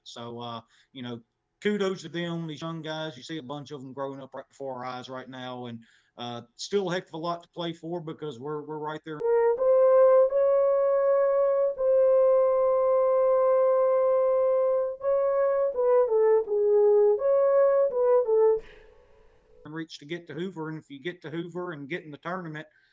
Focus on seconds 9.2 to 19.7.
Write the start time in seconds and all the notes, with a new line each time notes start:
9.20 A#4
9.58 C5
10.29 C#5
11.76 C5
15.00 C#5
15.74 B4
16.07 A4
16.47 G#4
17.18 C#5
17.90 B4
18.25 A4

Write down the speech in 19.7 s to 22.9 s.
in reach to get to Hoover. And if you get to Hoover and get in the tournament,